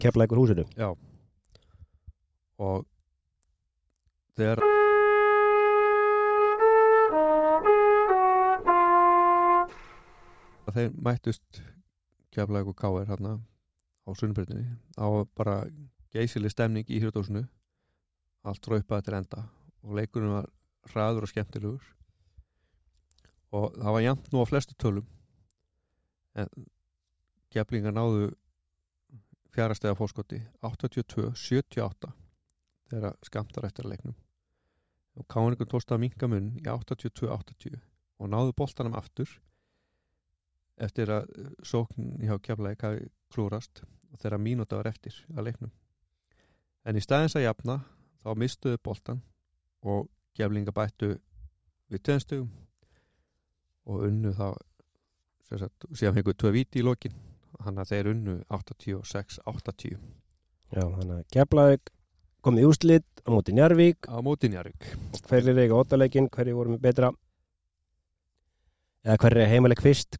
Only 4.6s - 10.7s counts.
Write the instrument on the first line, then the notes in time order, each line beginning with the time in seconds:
trombone
4.60 G#4
6.59 A4
7.11 D#4
7.64 G#4
8.08 F#4
8.66 F4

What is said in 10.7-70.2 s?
að þeir mættust keflaði og káir hérna á sunnbreytinni var bara geysileg stemning í hýrdósinu allt raupaði til enda og leikurinn var hraður og skemmtilegur. Og það var jafnt nú á flestu tölum en keflingar náðu fjárastega fórskoti 82-78 þegar skamtar eftir að leiknum. Og Káningur tóst að minka munn í 82-80 og náðu boltanum aftur eftir að uh, sókn hjá keflaði hafi klúrast og þeirra mínúta var eftir að leiknum. En í staðins að jafna þá mistuðu boltan og geflinga bættu við tveimstugum og unnu þá sagt, síðan fengur tvö viti í lokin. Hann að þeir unnu 86-80 Já, þannig að keflaðið kom í úslit á móti Njarvík á móti Njarvík hverjir eiga óttaleikin, hverjir voru með betra eða hverjir er heimaleik fyrst,